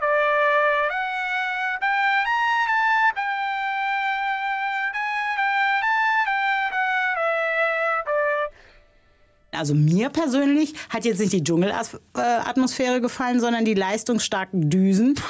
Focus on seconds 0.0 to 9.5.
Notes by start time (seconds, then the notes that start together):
0.00 D5
0.89 F#5
1.81 G5
2.25 A#5
2.67 A5
3.15 G5
4.93 G#5
5.37 G5
5.82 A5
6.26 G5
6.71 F#5
7.15 E5
8.06 D5